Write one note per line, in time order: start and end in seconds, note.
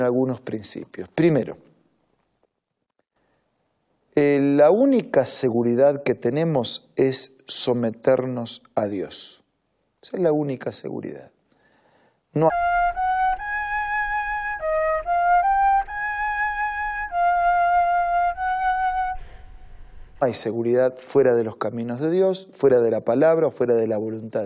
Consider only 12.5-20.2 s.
12.50 12.92 F5
12.94 13.35 F#5
13.38 14.59 G#5
14.59 15.01 D#5
15.05 15.42 F5
15.42 15.84 G5
15.87 17.10 G#5
17.10 18.34 F5
18.34 19.17 F#5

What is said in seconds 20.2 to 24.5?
hay seguridad fuera de los caminos de Dios, fuera de la palabra o fuera de la voluntad